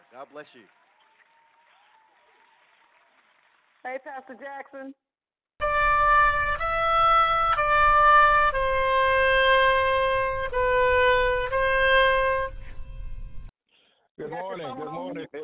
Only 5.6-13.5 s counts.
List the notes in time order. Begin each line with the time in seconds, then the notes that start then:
5.60 D5
6.58 E5
7.56 D5
8.52 C5
10.52 B4
11.50 C5